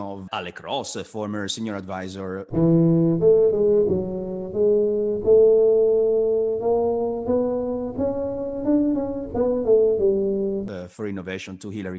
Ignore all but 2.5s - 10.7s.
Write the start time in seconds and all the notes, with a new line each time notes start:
2.52 E3
3.20 A3
3.52 G#3
3.88 F#3
4.53 G#3
5.24 A3
6.60 A#3
7.26 B3
7.97 C#4
8.64 D4
8.94 C#4
9.34 B3
9.65 A3
9.98 G3